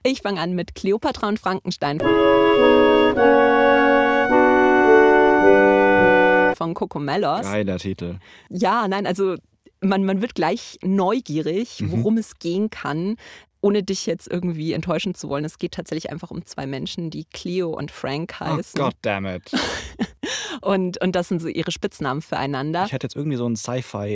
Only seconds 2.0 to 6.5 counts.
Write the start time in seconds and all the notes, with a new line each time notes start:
2.00 C#4 E4 G#4 C#5
2.56 B3 D#4
3.14 A#3 C#4 C#5 F#5
4.27 B3 D4 F#4
4.83 A3
5.40 G3 B4
5.97 F#3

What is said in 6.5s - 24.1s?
von Coco Mellos. Geiler Titel. Ja, nein, also man, man wird gleich neugierig, Mhm. worum es gehen kann. Ohne dich jetzt irgendwie enttäuschen zu wollen. Es geht tatsächlich einfach um zwei Menschen, die Cleo und Frank Oh heißen. God damn it. und, und das sind so ihre Spitznamen füreinander. Ich hätte jetzt irgendwie so einen Sci-Fi